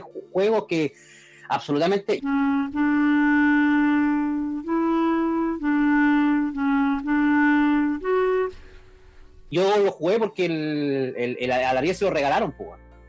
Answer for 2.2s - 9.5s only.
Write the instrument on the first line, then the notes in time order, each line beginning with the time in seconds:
clarinet
2.20 C#4
2.73 D4
4.63 E4
5.59 D4
6.52 C#4
7.03 D4
8.00 F#4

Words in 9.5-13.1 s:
Yo lo jugué porque el, el, el- a la Ariel se lo regalaron, pues.